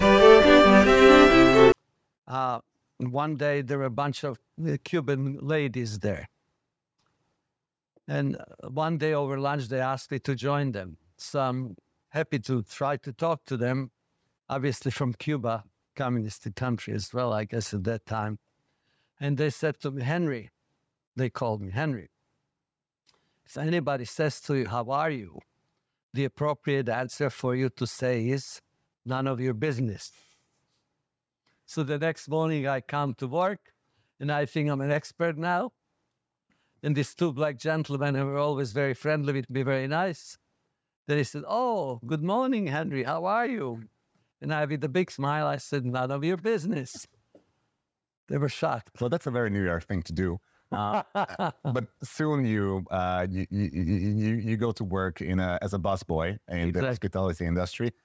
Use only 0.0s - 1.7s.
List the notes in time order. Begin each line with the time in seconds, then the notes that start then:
0.00 G3 G4 B4 D5
0.19 A3 A4
0.42 B3 D4 G4
0.63 G3 B3
0.85 C4 E5
1.08 D4
1.29 C3 E4
1.53 F#4 A4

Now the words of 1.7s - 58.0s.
uh, one day there were a bunch of Cuban ladies there. And one day over lunch, they asked me to join them. So I'm happy to try to talk to them, obviously from Cuba, communist country as well, I guess, at that time. And they said to me, Henry, they called me Henry. If anybody says to you, How are you? the appropriate answer for you to say is, None of your business. So the next morning I come to work and I think I'm an expert now. And these two black gentlemen who were always very friendly with me, very nice. Then he said, Oh, good morning, Henry. How are you? And I, with a big smile, I said, None of your business. They were shocked. Well, that's a very New York thing to do. Uh, but soon you, uh, you, you, you go to work in a, as a busboy in exactly. the hospitality industry.